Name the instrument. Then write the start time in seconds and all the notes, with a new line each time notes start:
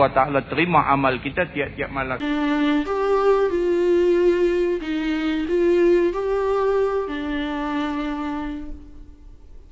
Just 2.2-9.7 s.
viola
2.20 D4
2.86 G4
3.49 F4
4.81 D#4
5.48 F4
6.13 G4
7.07 D4